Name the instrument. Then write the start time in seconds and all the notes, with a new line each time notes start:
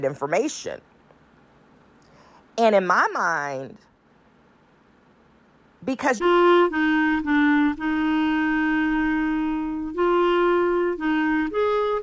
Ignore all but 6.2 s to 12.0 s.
clarinet
6.20 F4
6.70 D#4
7.23 D4
7.77 D#4
9.94 F4
10.97 D#4
11.50 G#4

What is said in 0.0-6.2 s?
information. And in my mind, because